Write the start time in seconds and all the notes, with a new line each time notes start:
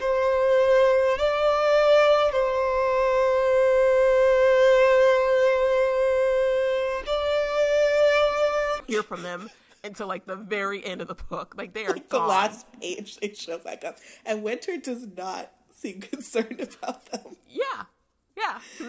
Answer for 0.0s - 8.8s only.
0.00 C5
1.18 D5
2.32 C5
7.06 D5